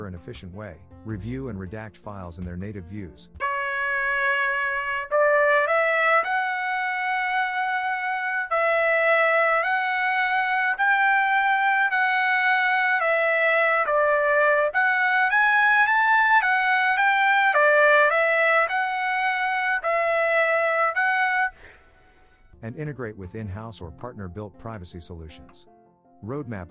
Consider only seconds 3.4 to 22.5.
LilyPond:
\new Staff \with { instrumentName = "trumpet" } { \time 4/4 \tempo 4 = 106 cis''2. d''4 | e''4 fis''2.~ | fis''4 e''2 fis''4~ | fis''4 g''2 fis''4~ |
fis''4 e''4. d''4. | fis''4 gis''4 a''4 fis''4 | g''4 d''4 e''4 fis''4~ | fis''4 e''2 fis''4 | }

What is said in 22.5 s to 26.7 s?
and integrate with in house or partner built privacy solutions. Roadmap